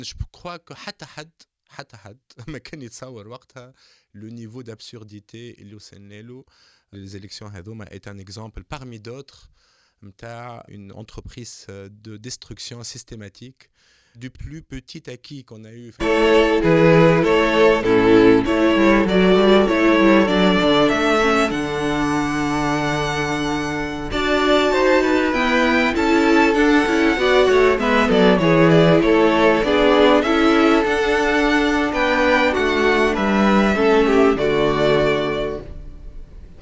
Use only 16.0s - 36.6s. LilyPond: <<
  \new Staff \with { instrumentName = "violin" } { \time 4/4 \tempo 4 = 98 cis''4 b'4 cis''4 a'4 | cis''4 d''4 cis''4 d''4 | e''4 fis''2.~ | fis''4~ fis''16 a''2 g''8.~ |
g''16 a''4 fis''2 e''8 d''16~ | d''16 cis''8 d''8 cis''4 d''4 e''8.~ | e''16 fis''4.~ fis''16 g''4 fis''4 | e''2 d''2 | }
  \new Staff \with { instrumentName = "violin" } { \time 4/4 a'4 gis'4 a'4 e'4 | a'1~ | a'1~ | a'4~ a'16 d''4 c''8 b'4~ b'16~ |
b'16 a'2 d''8 cis''8 b'8 a'16~ | a'16 gis'4 a'4 gis'4 a'8.~ | a'2 b'4 fis'4 | b'4 a'8 g'8 fis'2 | }
  \new Staff \with { instrumentName = "viola" } { \time 4/4 e'2. cis'4 | e'4 fis'4 e'4 d'4~ | d'8 cis'8 d'2.~ | d'4~ d'16 fis'2 b8.~ |
b16 e'4 d'8 e'8 fis'4 b8.~ | b16 e'2 d'4 e'8.~ | e'16 d'2.~ d'8.~ | d'4 cis'4 a2 | }
  \new Staff \with { instrumentName = "cello" } { \time 4/4 a4 e4 a4 a,4 | a8 g8 fis8 g8 a8 g8 fis8 d8 | a4 d2.~ | d4~ d16 d'4 dis'4 e'8.~ |
e'16 cis'4 d'8 cis'8 b8 a8 gis8 fis16~ | fis16 e4 a4 b4 cis'8.~ | cis'16 d'4.~ d'16 b4 a4 | g4 a4 d2 | }
>>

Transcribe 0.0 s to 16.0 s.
جو كخوا حتى حد حتى حد ما كان يتصور وقتها لو نيفو دابسورديتي اللي وصلنا له. ليزيليكسيون هذوما ايت ان اكزامبل بارمي دوتر نتاع une entreprise de destruction systématique du plus petit acquis qu'on a eu في